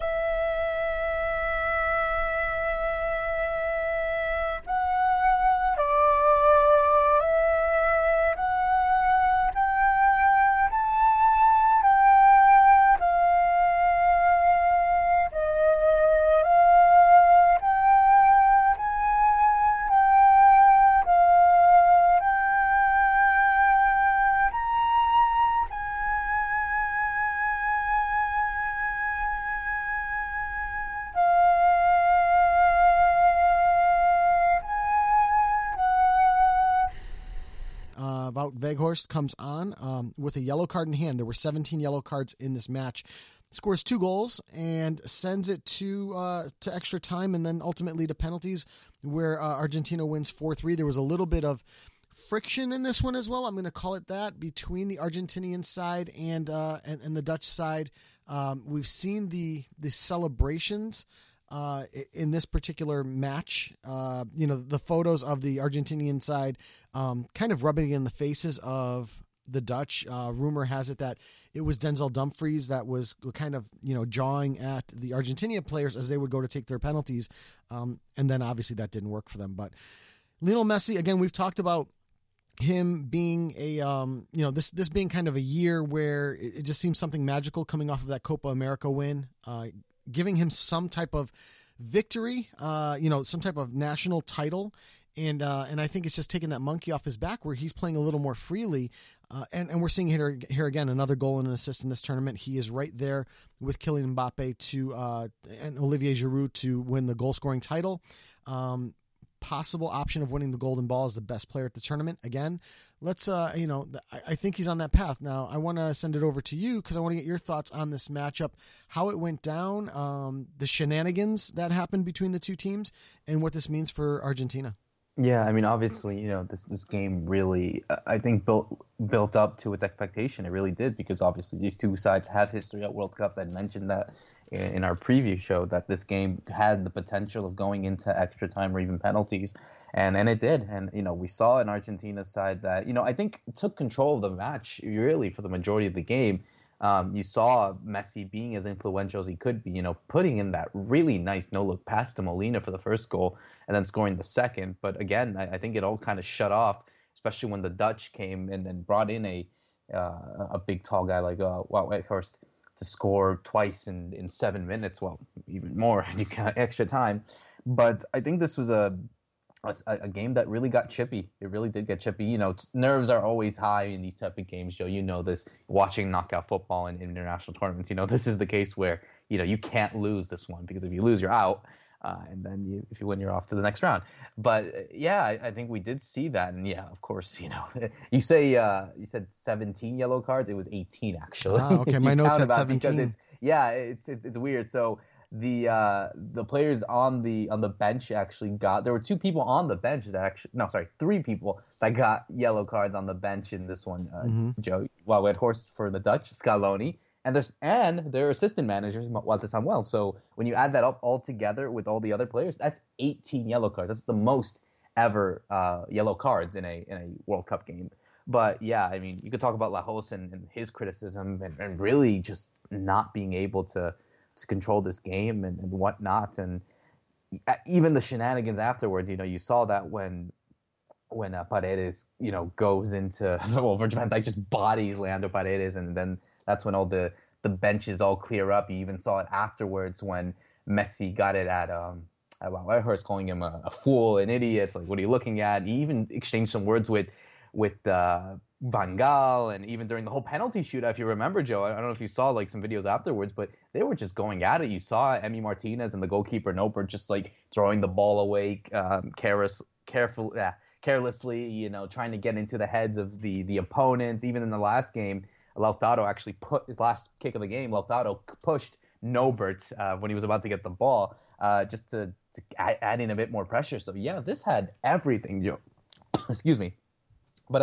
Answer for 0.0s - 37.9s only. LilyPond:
\new Staff \with { instrumentName = "flute" } { \time 4/4 \tempo 4 = 52 e''1 | fis''4 d''4~ d''16 e''4 fis''8.~ | fis''16 g''4 a''4 g''4 f''8.~ | f''4~ f''16 dis''4 f''4 g''8.~ |
g''16 gis''4 g''4 f''4 g''8.~ | g''4~ g''16 ais''4 gis''4.~ gis''16~ | gis''2. f''4~ | f''2 gis''4 fis''4 | }